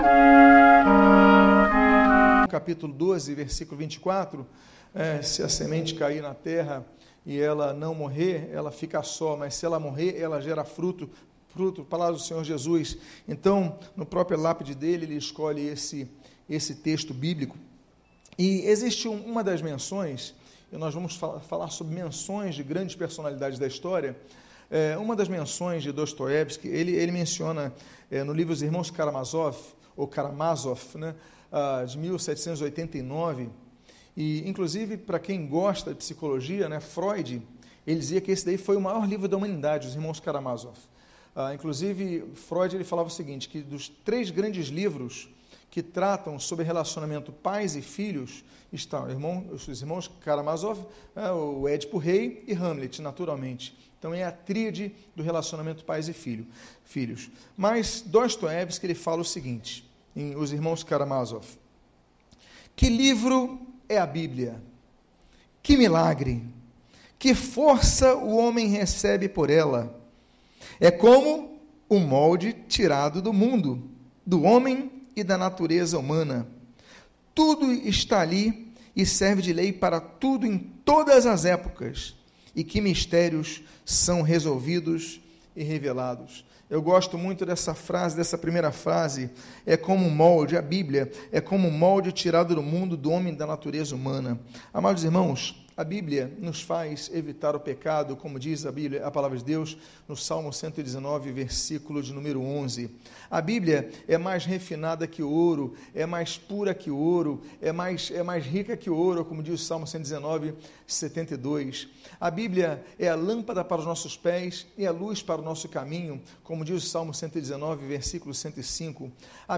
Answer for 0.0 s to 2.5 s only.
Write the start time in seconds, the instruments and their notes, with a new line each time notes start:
0.00 bassoon C#4, clarinet C#4, oboe G#4, flute F5
0.82 bassoon G3, oboe A#4, flute D#5
1.67 bassoon G#3, clarinet C4, oboe G#4
2.08 oboe F#4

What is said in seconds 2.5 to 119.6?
capítulo 12, versículo 24, é, se a semente cair na terra e ela não morrer, ela fica só, mas se ela morrer, ela gera fruto, fruto, palavra do Senhor Jesus. Então, no próprio lápide dele, ele escolhe esse, esse texto bíblico. E existe um, uma das menções, e nós vamos falar, falar sobre menções de grandes personalidades da história, é, uma das menções de Dostoiévski, ele, ele menciona é, no livro Os Irmãos Karamazov, ou Karamazov, né, ah, de 1789, e, inclusive, para quem gosta de psicologia, né, Freud, ele dizia que esse daí foi o maior livro da humanidade, os irmãos Karamazov. Ah, inclusive, Freud ele falava o seguinte, que dos três grandes livros que tratam sobre relacionamento pais e filhos, estão irmão, os irmãos Karamazov, é, o Édipo Rei e Hamlet, naturalmente. Então, é a tríade do relacionamento pais e filho, filhos. Mas Dostoiévski ele fala o seguinte, em Os Irmãos Karamazov, que livro é a Bíblia. Que milagre! Que força o homem recebe por ela! É como o molde tirado do mundo, do homem e da natureza humana. Tudo está ali e serve de lei para tudo em todas as épocas. E que mistérios são resolvidos e revelados. Eu gosto muito dessa frase, dessa primeira frase. É como um molde, a Bíblia é como um molde tirado do mundo do homem da natureza humana. Amados irmãos, a Bíblia nos faz evitar o pecado, como diz a Bíblia, a palavra de Deus, no Salmo 119, versículo de número 11. A Bíblia é mais refinada que o ouro, é mais pura que o ouro, é mais, é mais rica que o ouro, como diz o Salmo 119, 72. A Bíblia é a lâmpada para os nossos pés e a luz para o nosso caminho, como diz o Salmo 119, versículo 105. A